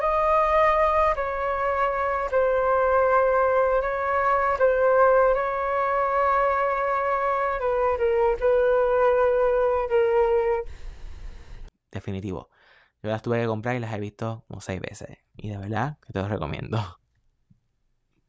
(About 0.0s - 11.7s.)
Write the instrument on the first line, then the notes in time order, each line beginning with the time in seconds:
flute
0.00 D#5
1.15 C#5
2.31 C5
3.81 C#5
4.58 C5
5.34 C#5
7.59 B4
7.98 A#4
8.40 B4
9.89 A#4